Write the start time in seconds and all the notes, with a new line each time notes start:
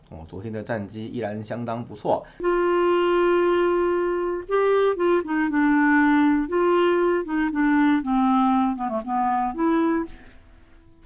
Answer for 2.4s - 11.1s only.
2.40 F4
4.48 G4
4.96 F4
5.24 D#4
5.49 D4
6.48 F4
7.24 D#4
7.51 D4
8.02 C4
8.75 B3
8.88 A3
9.04 B3
9.54 E4